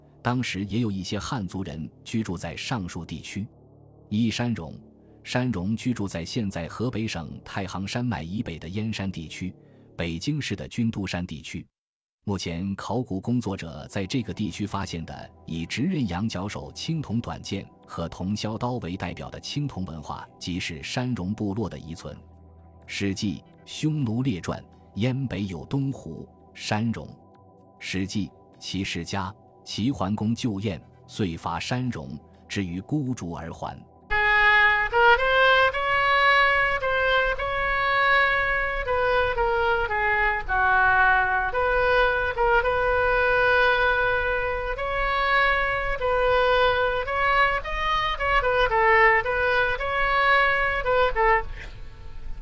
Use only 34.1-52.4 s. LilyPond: \new Staff \with { instrumentName = "oboe" } { \time 4/4 \tempo 4 = 111 gis'4. ais'8 c''4 cis''4~ | cis''4 c''4 cis''2~ | cis''8. b'4 ais'4 gis'4 fis'16~ | fis'4.~ fis'16 b'4. ais'8 b'16~ |
b'2.~ b'8. cis''16~ | cis''2 b'2 | cis''4 dis''4 cis''8 b'8 a'4 | b'4 cis''2 b'8 a'8 | }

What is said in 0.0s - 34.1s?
当时也有一些汉族人居住在上述地区。一山戎，山戎居住在现在河北省太行山脉以北的燕山地区，北京市的军都山地区。目前，考古工作者在这个地区发现的以直刃羊角手青铜短剑和铜削刀为代表的青铜文化，即是山戎部落的遗存。《史记·匈奴列传》：燕北有东胡、山戎。《史记·齐世家》：齐桓公救燕，遂伐山戎，至于孤竹而还。